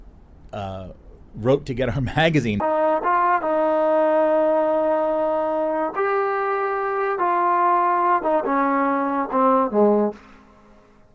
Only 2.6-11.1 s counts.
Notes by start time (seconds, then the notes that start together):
2.60 D#4
3.03 F4
3.41 D#4
5.95 G4
7.18 F4
8.22 D#4
8.45 C#4
9.31 C4
9.70 G#3